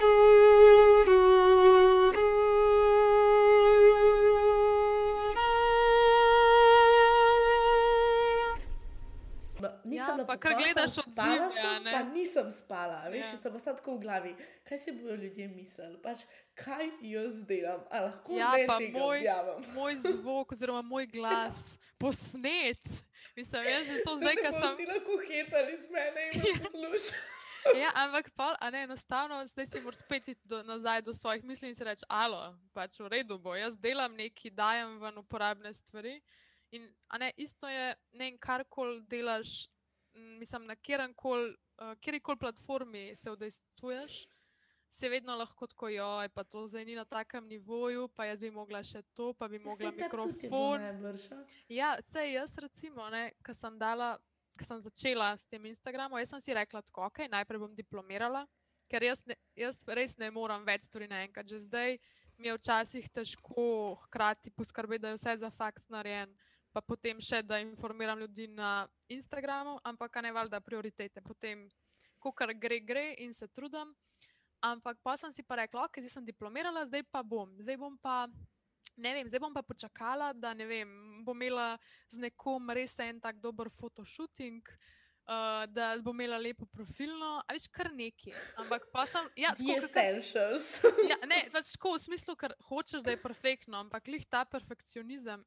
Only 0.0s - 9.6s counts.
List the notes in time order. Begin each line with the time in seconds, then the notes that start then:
0.00 G#4
1.06 F#4
2.14 G#4
5.34 A#4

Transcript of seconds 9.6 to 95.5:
No, nisem ja, pa kar gledaš od spala, sem, pa nisem spala, veš, ja. sem pa tako v glavi. Kaj si bodo ljudje mislili? Pač, kaj jaz delam? A lahko ja, ne tega moj, objavim? moj zvok, oziroma moj glas, posnet. Mislim, ja, že to zdaj, kaj sem. Si lahko hecali z mene in ja. poslušali. ja, ampak pol, ne, enostavno, zdaj si moraš spet do, nazaj do svojih misli in si reči: Alo, pač v redu bo, jaz delam nekaj, dajem ven uporabne stvari. In ne, isto je, ne vem, kar koli delaš, mislim, na kjerkoli uh, platformi se udejstvuješ. Se vedno lahko tako, joj, pa to zdaj ni na takem nivoju, pa jaz bi mogla še to, pa bi mogla mikrofon. Ja, vse jaz, recimo, ki sem dala ko sem začela s tem Instagramom, jaz sem si rekla, da okay, najprej bom diplomirala, ker jaz, ne, jaz res ne morem več stvari naenkrat. Že zdaj mi je včasih težko hkrati poskrbeti, da je vse za faks narejen, pa potem še, da informiram ljudi na Instagramu, ampak ne valjda prioritete. Potem, ko kar gre, gre in se trudim. Ampak pa sem si pa rekla, ok, zdaj sem diplomirala, zdaj pa bom. Zdaj bom pa, ne vem, zdaj bom pa počakala, da ne vem, bom imela z nekom res en tak dober fotoshooting. Uh, da bo imela lepo profilno, a veš, kar neki. Ampak pa sem. Ja, tako essentials. Ja, ne, pač tako v smislu, ker hočeš, da je perfektno, ampak lih ta perfekcionizem